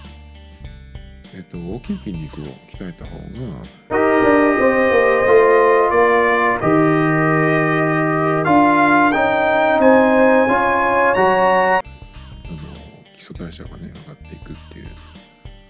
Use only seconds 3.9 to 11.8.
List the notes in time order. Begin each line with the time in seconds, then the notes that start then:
3.90 D#4 G4 A#4 D#5
4.23 D4
4.59 C4 C5
4.91 A#3
5.25 A3 F4
5.90 A#3 A#4 D5
6.60 D#3 G4 D#5
8.44 D4 F4 F5
9.12 C#4 D#4 G5
9.78 C4 C5 G#5
10.47 C#4 F4 C#5
11.14 F#3 F#4 A#5